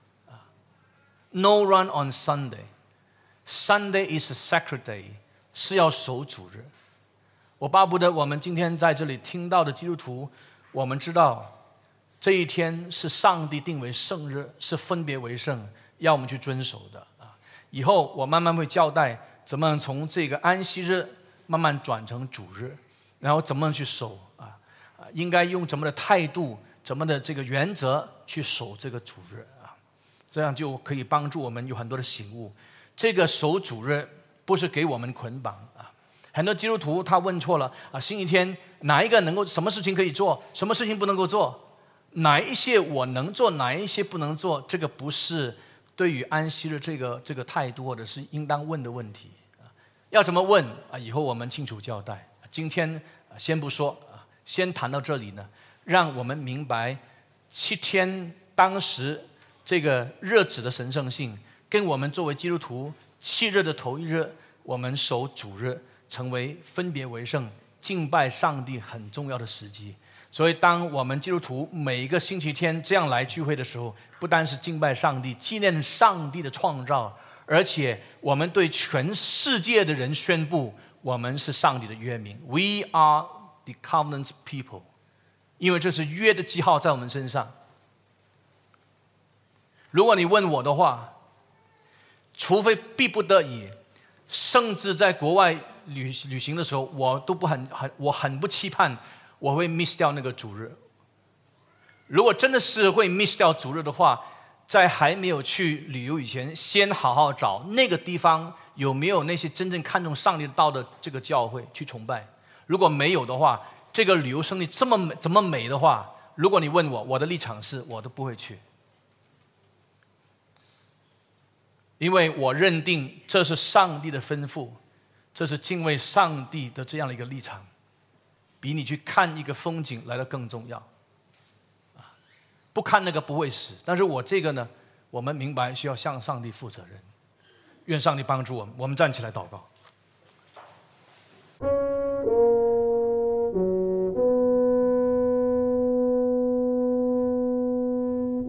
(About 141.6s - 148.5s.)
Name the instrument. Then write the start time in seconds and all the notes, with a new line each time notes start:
tuba
141.61 C#4
142.25 A#3
143.53 F#3
144.14 B3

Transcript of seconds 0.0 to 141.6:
啊。No run on Sunday. Sunday is a sacred day，是要守主日。我巴不得我们今天在这里听到的基督徒，我们知道这一天是上帝定为圣日，是分别为圣，要我们去遵守的啊。以后我慢慢会交代怎么从这个安息日慢慢转成主日，然后怎么去守啊啊，应该用怎么的态度，怎么的这个原则去守这个主日啊。这样就可以帮助我们有很多的醒悟。这个守主日不是给我们捆绑啊！很多基督徒他问错了啊！星期天哪一个能够什么事情可以做，什么事情不能够做？哪一些我能做，哪一些不能做？这个不是对于安息的这个这个态度，或者是应当问的问题啊！要怎么问啊？以后我们清楚交代。今天先不说啊，先谈到这里呢。让我们明白七天当时这个日子的神圣性，跟我们作为基督徒七日的头一日，我们守主日，成为分别为圣、敬拜上帝很重要的时机。所以，当我们基督徒每一个星期天这样来聚会的时候，不单是敬拜上帝、纪念上帝的创造，而且我们对全世界的人宣布，我们是上帝的约民，We are the covenant people，因为这是约的记号在我们身上。如果你问我的话，除非逼不得已，甚至在国外旅旅行的时候，我都不很很，我很不期盼。我会 miss 掉那个主日。如果真的是会 miss 掉主日的话，在还没有去旅游以前，先好好找那个地方有没有那些真正看重上帝道的这个教会去崇拜。如果没有的话，这个旅游胜地这么美，这么美的话，如果你问我，我的立场是我都不会去，因为我认定这是上帝的吩咐，这是敬畏上帝的这样的一个立场。比你去看一个风景来的更重要，啊，不看那个不会死。但是我这个呢，我们明白需要向上帝负责任。愿上帝帮助我们，我们站起来祷告。